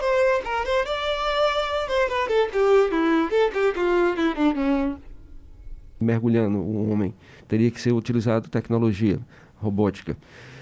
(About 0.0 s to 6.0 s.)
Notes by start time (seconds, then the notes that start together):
0.00 C5
0.44 A#4
0.65 C5
0.85 D5
1.88 C5
2.09 B4
2.28 A4
2.52 G4
2.91 E4
3.30 A4
3.53 G4
3.75 F4
4.16 E4
4.35 D4
4.54 C#4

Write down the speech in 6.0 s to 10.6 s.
mergulhando o homem. Teria que ser utilizado tecnologia robótica.